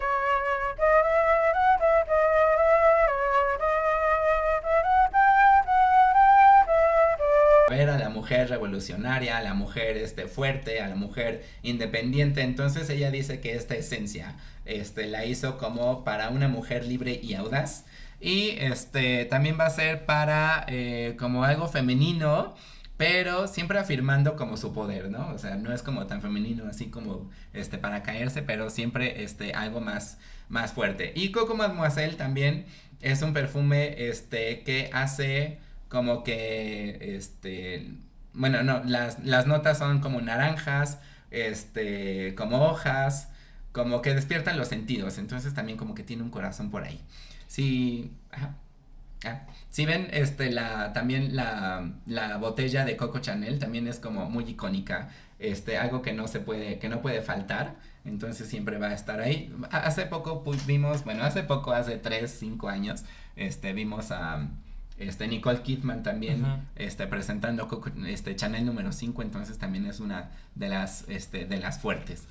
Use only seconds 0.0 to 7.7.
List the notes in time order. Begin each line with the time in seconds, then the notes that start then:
0.00 C#5
0.78 D#5
1.02 E5
1.53 F#5
1.79 E5
2.07 D#5
2.56 E5
3.07 C#5
3.59 D#5
4.63 E5
4.82 F#5
5.12 G5
5.65 F#5
6.13 G5
6.66 E5
7.18 D5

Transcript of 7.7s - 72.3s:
ver a la mujer revolucionaria, a la mujer este, fuerte, a la mujer independiente. Entonces ella dice que esta esencia este, la hizo como para una mujer libre y audaz. Y este, también va a ser para eh, como algo femenino. Pero siempre afirmando como su poder, ¿no? O sea, no es como tan femenino así como este para caerse, pero siempre este algo más más fuerte. Y Coco Mademoiselle también es un perfume este que hace como que este bueno, no, las, las notas son como naranjas, este como hojas, como que despiertan los sentidos, entonces también como que tiene un corazón por ahí. Sí, ajá. Ah, si ven, este, la, también la, la botella de Coco Chanel también es como muy icónica, este, algo que no se puede, que no puede faltar, entonces siempre va a estar ahí. Ha- Hace poco vimos, bueno, hace poco, hace 3, 5 años, este, vimos a, este, Nicole Kidman también, este, presentando Coco, este, Chanel número 5, entonces también es una de las, este, de las fuertes.